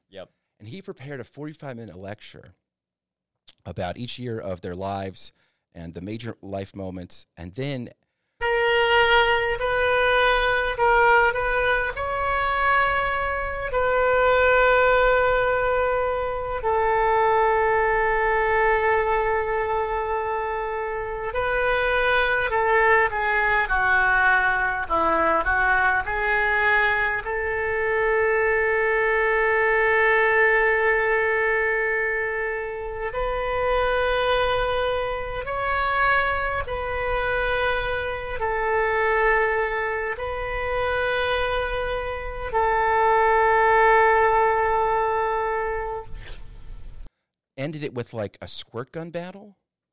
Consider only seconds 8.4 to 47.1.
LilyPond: \new Staff \with { instrumentName = "oboe" } { \time 4/4 \tempo 4 = 51 ais'4 b'4 ais'8 b'8 cis''4~ | cis''8 b'2~ b'8 a'4~ | a'2. b'4 | a'8 gis'8 fis'4 e'8 fis'8 gis'4 |
a'1~ | a'4 b'2 cis''4 | b'4. a'4. b'4~ | b'4 a'2. | }